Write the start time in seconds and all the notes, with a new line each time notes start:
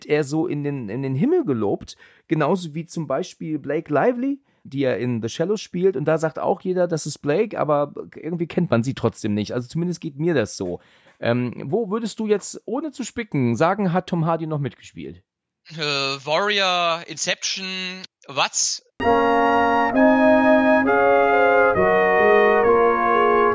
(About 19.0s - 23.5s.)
19.00 A#3 C#4 F5 A#5
19.93 C4 D#4 D#5 G#5
20.83 C#4 G#4 C#5 F5
21.30 C5
21.74 F#3 F#4 A#4 D#5
22.18 G#3
22.63 A#3 F4 C#5
23.12 G#4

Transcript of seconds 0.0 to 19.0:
er so in den, in den Himmel gelobt, genauso wie zum Beispiel Blake Lively, die er in The Shallows spielt und da sagt auch jeder, das ist Blake, aber irgendwie kennt man sie trotzdem nicht, also zumindest geht mir das so. Ähm, wo würdest du jetzt, ohne zu spicken, sagen, hat Tom Hardy noch mitgespielt? Äh, Warrior, Inception, was?